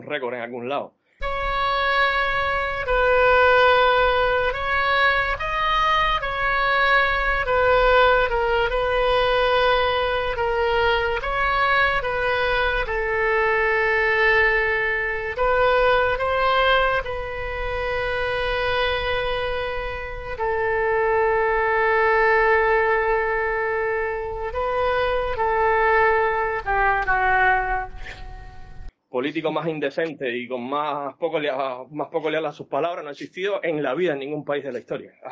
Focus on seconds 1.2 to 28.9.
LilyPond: \new Staff \with { instrumentName = "oboe" } { \time 4/4 \tempo 4 = 72 cis''2 b'2 | cis''4 dis''4 cis''4. b'8~ | b'8 ais'8 b'2 ais'4 | cis''4 b'4 a'2~ |
a'4 b'4 c''4 b'4~ | b'2. a'4~ | a'1 | b'4 a'4. g'8 fis'4 | }